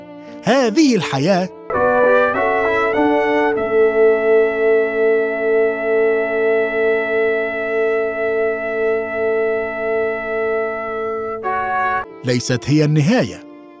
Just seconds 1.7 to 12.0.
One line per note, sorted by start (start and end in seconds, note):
1.70 2.33 B3
1.70 2.03 F#4
1.70 2.31 B4
1.70 2.34 D5
2.05 2.35 G4
2.33 2.94 C#4
2.33 2.64 F#4
2.33 12.04 A4
2.33 2.93 E5
2.64 2.93 E4
2.93 3.53 D4
2.93 3.56 D4
2.93 3.54 F#5
3.53 12.04 A3
3.53 11.41 C#4
3.53 11.42 E5
11.42 12.04 F#4
11.42 12.03 C#5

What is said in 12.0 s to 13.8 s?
ليست هي النهاية.